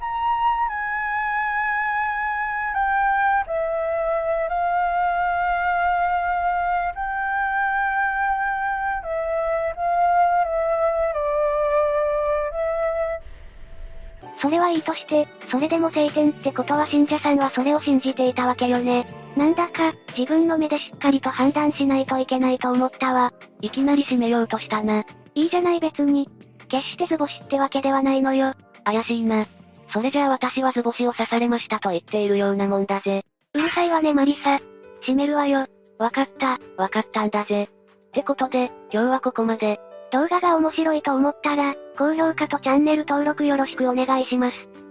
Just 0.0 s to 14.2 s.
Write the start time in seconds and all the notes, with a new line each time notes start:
0.00 A#5
0.68 G#5
2.73 G5
3.46 E5
4.48 F5
6.94 G5
9.03 E5
9.75 F5
10.44 E5
11.13 D5
12.50 E5